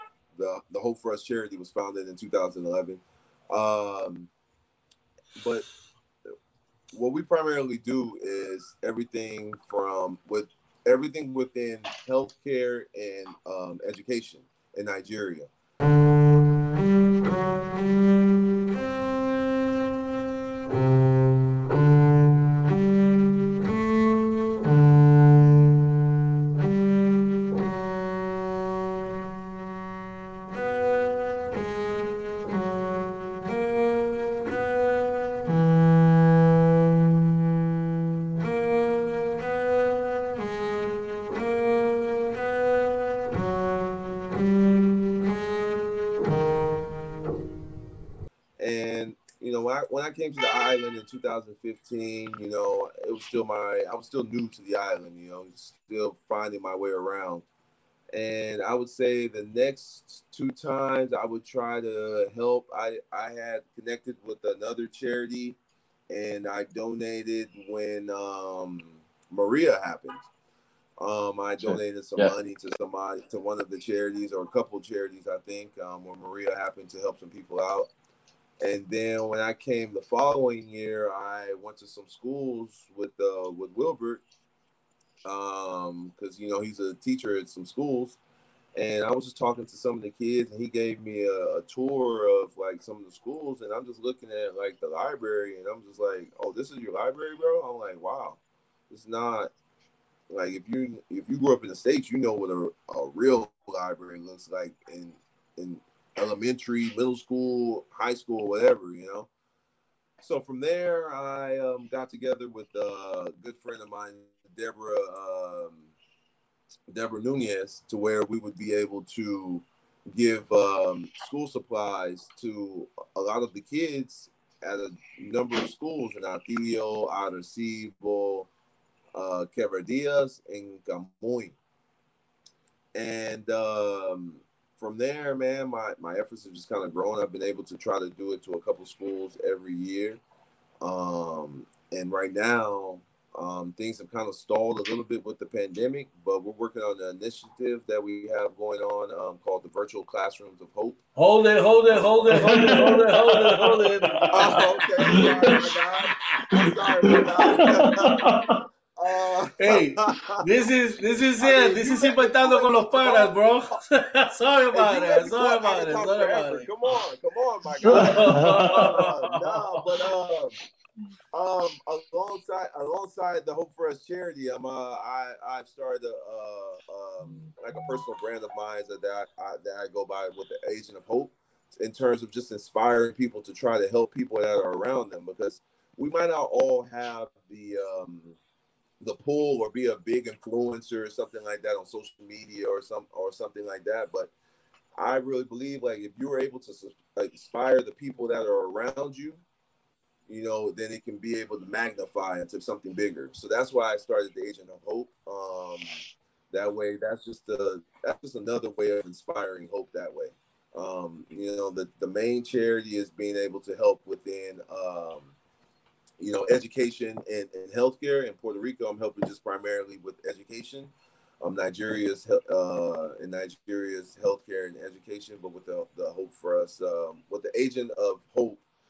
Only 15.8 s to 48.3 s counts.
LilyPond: \new Staff \with { instrumentName = "double bass" } { \time 4/4 \tempo 4 = 61 d4 g8 fis8 g4 c'4~ | c'4 c4 d4 g4 | a4 d2 g4 | fis2. b4 |
gis4 fis4 ais4 b4 | e2. ais4 | b4 gis4 ais4 b4 | fis4 g4 gis4 dis4 | }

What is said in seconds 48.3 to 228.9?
And you know, when I, when I came to the island in 2015, you know, it was still my I was still new to the island. You know, still finding my way around. And I would say the next two times I would try to help. I I had connected with another charity, and I donated when um, Maria happened. Um, I donated some Yeah. money to somebody to one of the charities or a couple charities, I think, um, when Maria happened to help some people out. And then when I came the following year, I went to some schools with uh, with Wilbert, um, because you know he's a teacher at some schools, and I was just talking to some of the kids, and he gave me a, a tour of like some of the schools, and I'm just looking at like the library, and I'm just like, oh, this is your library, bro. I'm like, wow, it's not like if you if you grew up in the states, you know what a, a real library looks like and in elementary, middle school, high school, whatever, you know. So from there, I um, got together with a good friend of mine, Deborah um, Deborah Nunez, to where we would be able to give um, school supplies to a lot of the kids at a number of schools in Hatillo, Arecibo, uh, Quebradillas, and Camuy. And um, from there, man, my, my efforts have just kind of grown. I've been able to try to do it to a couple schools every year. Um, and right now, um, things have kind of stalled a little bit with the pandemic, but we're working on an initiative that we have going on um, called the Virtual Classrooms of Hope. Hold it, hold it, hold it, hold it, hold it, hold it, hold it. Oh, okay. Sorry, my God. Sorry, my God. Uh, Hey, This is this is I it. mean, This is impactando con los panas, bro. sorry about it. Sorry about it. Sorry about it. Come on, come on, my God. No, but um, um, alongside alongside the Hope for Us charity, I'm uh, I I've started a uh, um, like a personal brand of mine that I, I that I go by with the Agent of Hope in terms of just inspiring people to try to help people that are around them because we might not all have the um, the pull or be a big influencer or something like that on social media or some or something like that. But I really believe like if you are able to inspire the people that are around you, you know, then it can be able to magnify into something bigger. So that's why I started the Agent of Hope. Um, that way, that's just the that's just another way of inspiring hope. That way, um, you know, the the main charity is being able to help within. Um, you know, education and, and healthcare in Puerto Rico. I'm helping just primarily with education. Um, Nigeria's uh, in Nigeria's healthcare and education, but with the, the hope for us, um, with the agent of hope